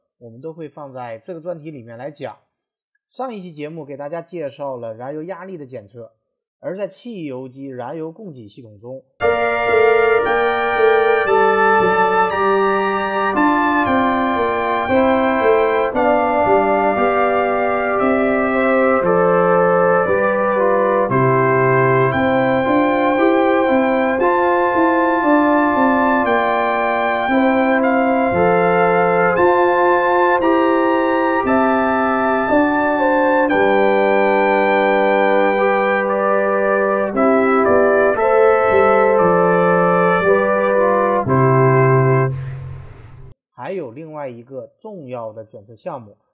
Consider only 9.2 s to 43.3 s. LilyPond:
<<
  \new Staff \with { instrumentName = "trumpet" } { \time 4/4 \tempo 4 = 58 f''4 g''4 a''4 ais''4 | a''8 g''2 f''4.~ | f''8 e''4 d''2 c''8~ | c''8 g''2 a''4.~ |
a''8 g''4. f''4. a''8~ | a''8 ais''4 a''2 g''8~ | g''2 d''4 e''8 d''8 | e''4 d''2 c''4 | }
  \new Staff \with { instrumentName = "horn" } { \time 4/4 d''1~ | d''4. c''4 d''4.~ | d''4 c''4. b'4 g'8~ | g'8 c''2. d''8~ |
d''4. c''2~ c''8~ | c''4. e''4 d''8 c''8 b'8~ | b'2. g'4 | c''2 b'4 g'4 | }
  \new Staff \with { instrumentName = "trombone" } { \time 4/4 ais'2 a'4 g'4 | f'4. e'4 d'4 g'8~ | g'4. a'4 g'8 f'8 e'8~ | e'4 f'8 g'8 e'8 f'4.~ |
f'4. e'4 a'4 f'8~ | f'8 g'2 fis'4 d'8~ | d'4. g'4. e'4 | a'2 g'8 f'8 e'4 | }
  \new Staff \with { instrumentName = "tuba" } { \time 4/4 ais8 a8 ais8 a8 g8 fis8 g4 | d'8 c'8 ais8 c'8 a8 b8 g8 b8~ | b8 c'4 f4 g4 c8~ | c8 c'8 d'8 e'8 c'8 f'8 e'8 d'8 |
c'8 ais4 c'4 f4 f'8~ | f'8 e'4 c'4 d'4 g8~ | g2. c'8 b8 | a8 g8 f4 g4 c4 | }
>>